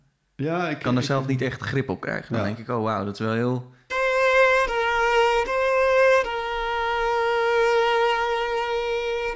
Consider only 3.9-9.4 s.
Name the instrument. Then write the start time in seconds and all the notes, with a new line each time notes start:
violin
3.90 C5
4.67 A#4
5.46 C5
6.23 A#4